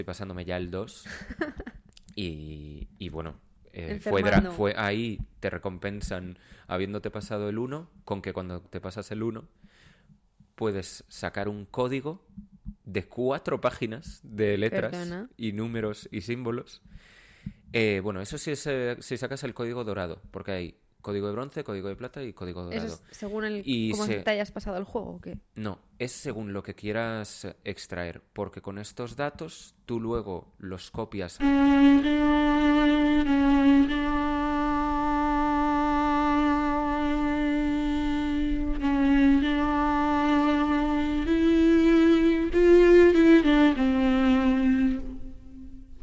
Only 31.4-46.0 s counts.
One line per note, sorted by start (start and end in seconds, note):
31.40 32.02 C#4
32.03 33.25 D4
33.25 33.87 C#4
33.88 38.80 D4
38.80 39.42 C#4
39.42 41.26 D4
41.26 42.50 E4
42.53 43.14 F4
43.14 43.43 E4
43.43 43.74 D4
43.75 44.99 C4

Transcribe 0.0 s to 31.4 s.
pasándome ya el 2. Y, y bueno, eh, fue, ahí, te recompensan habiéndote pasado el 1, con que cuando te pasas el 1 puedes sacar un código de cuatro páginas de letras Perdona. y números y símbolos. Eh, bueno, eso sí es eh, si sacas el código dorado, porque hay código de bronce, código de plata y código dorado. Eso es según el, Y cómo se- te hayas pasado el juego o qué. No, es según lo que quieras extraer, porque con estos datos tú luego los copias